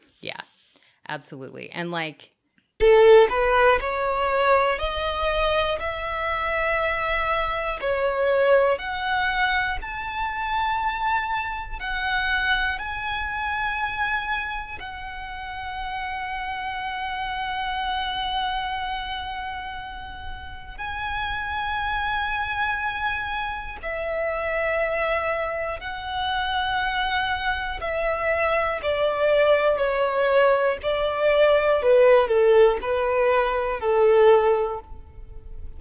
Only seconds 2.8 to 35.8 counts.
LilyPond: \new Staff \with { instrumentName = "violin" } { \time 4/4 \tempo 4 = 60 a'8 b'8 cis''4 dis''4 e''4~ | e''4 cis''4 fis''4 a''4~ | a''4 fis''4 gis''2 | fis''1~ |
fis''2 gis''2~ | gis''4 e''2 fis''4~ | fis''4 e''4 d''4 cis''4 | d''4 b'8 a'8 b'4 a'4 | }